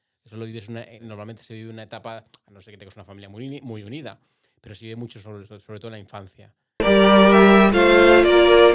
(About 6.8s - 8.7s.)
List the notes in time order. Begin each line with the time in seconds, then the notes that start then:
6.80 G3 G4 A#4 D5
7.32 E5
7.72 A3 F4 C5 F5
8.23 A#3 A#4 D5